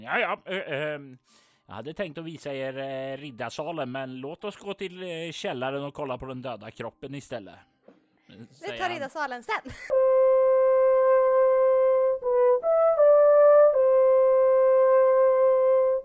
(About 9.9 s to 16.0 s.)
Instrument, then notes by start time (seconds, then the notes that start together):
horn
9.90 C5
12.22 B4
12.62 E5
12.97 D5
13.73 C5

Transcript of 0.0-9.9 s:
Ja, ja. Äh, äh, jag hade tänkt att visa er eh, riddarsalen, men låt oss gå till eh, källaren och kolla på den döda kroppen istället. Vi tar riddarsalen sen.